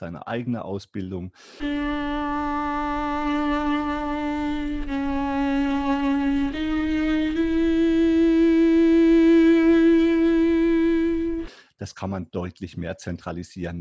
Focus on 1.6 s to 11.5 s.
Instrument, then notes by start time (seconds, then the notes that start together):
viola
1.60 D4
4.87 C#4
6.53 D#4
7.35 E4